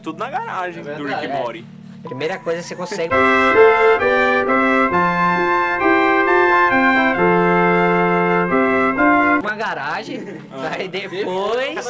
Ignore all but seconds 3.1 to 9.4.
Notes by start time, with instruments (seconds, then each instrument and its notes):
3.10 tuba C4, trombone G4, trumpet C5 E5
3.53 tuba A3, trombone A4, trumpet F5
3.98 tuba B3, trombone G4, trumpet D5 G5
4.46 tuba C4, trumpet C5 E5
4.90 tuba F3, trombone F4, trumpet A5
5.35 tuba F4
5.79 tuba E4, trombone G4, trumpet G5
6.25 tuba F4, trumpet A5
6.50 trombone F4
6.70 tuba C4, trumpet G5
6.95 trombone E4
7.13 tuba F3, trombone A4, trumpet F5
8.48 tuba C4, trombone G4, trumpet E5
8.96 tuba D4, trombone F4, trumpet F5
9.18 trumpet B4